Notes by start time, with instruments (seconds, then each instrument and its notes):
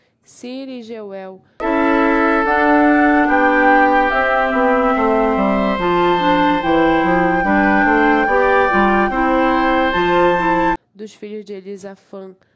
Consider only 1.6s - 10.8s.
1.60 bassoon C#4, clarinet E4, oboe A4, flute E5
2.44 bassoon D4, clarinet D4, flute F#5
3.27 bassoon B3, oboe G4, flute G5
4.10 clarinet C4, bassoon C4, flute E5
4.52 bassoon B3
4.96 bassoon A3, oboe C5
5.36 bassoon G3
5.78 bassoon F3, clarinet F4, flute A5
6.18 clarinet D4
6.61 bassoon E3, clarinet E4, flute G5
7.03 bassoon F3
7.43 bassoon G3, clarinet D4, oboe B4
7.84 bassoon A3, oboe C5
8.26 bassoon B3, clarinet G4, oboe D5
8.69 bassoon G3, clarinet F4
9.09 bassoon C4, clarinet E4, oboe C5
9.92 bassoon F3, clarinet F4, flute A5
10.37 clarinet E4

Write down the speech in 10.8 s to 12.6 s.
dos filhos de Elisafã,